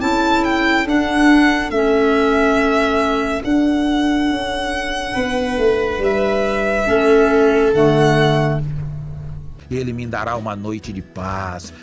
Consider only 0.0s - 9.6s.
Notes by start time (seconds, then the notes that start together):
0.00 C#4 E4 A4 A5
0.44 G5
0.85 D4 F#5
1.70 A3 C#4 E5
3.43 D4 F#5
4.29 C#4
5.14 B3 B4
5.57 A3
5.98 G3 E5
6.86 A3 C#4 A4
7.73 D3 A3 F#5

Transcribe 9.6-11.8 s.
Ele me dará uma noite de paz,